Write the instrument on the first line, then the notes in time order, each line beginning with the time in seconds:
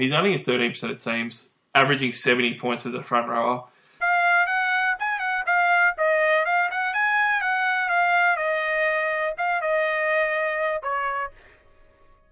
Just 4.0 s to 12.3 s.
trumpet
4.00 F5
4.46 F#5
4.99 G#5
5.19 F#5
5.45 F5
5.97 D#5
6.45 F5
6.70 F#5
6.93 G#5
7.41 F#5
7.88 F5
8.36 D#5
9.37 F5
9.61 D#5
10.82 C#5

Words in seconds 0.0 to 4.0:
He's only in 13% of teams, averaging 70 points as a front rower.